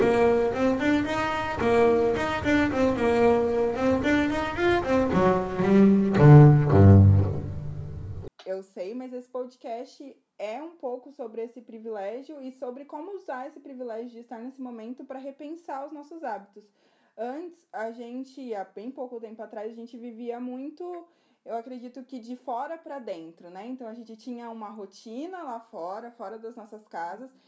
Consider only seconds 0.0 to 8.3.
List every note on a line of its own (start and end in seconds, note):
0.00 0.54 A#3
0.54 0.80 C4
0.80 1.05 D4
1.05 1.59 D#4
1.60 2.14 A#3
2.16 2.43 D#4
2.44 2.71 D4
2.71 2.96 C4
2.96 3.75 A#3
3.75 4.02 C4
4.03 4.30 D4
4.30 4.56 D#4
4.56 4.83 F4
4.83 5.10 C4
5.13 5.62 F#3
5.62 6.16 G3
6.18 6.71 D3
6.71 7.25 G2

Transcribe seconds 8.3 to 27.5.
eu sei, mas esse podcast é um pouco sobre esse privilégio e sobre como usar esse privilégio de estar nesse momento para repensar os nossos hábitos. Antes, a gente, há bem pouco tempo atrás, a gente vivia muito eu acredito que de fora para dentro, né? Então a gente tinha uma rotina lá fora, fora das nossas casas,